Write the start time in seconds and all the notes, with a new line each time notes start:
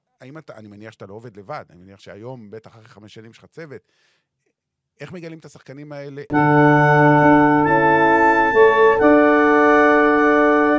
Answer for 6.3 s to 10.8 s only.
6.30 D3 D4 A4 F#5
7.21 D4
7.64 C#4 E4 A5
8.52 A3 A4 C#5
8.99 D4 D5 F#5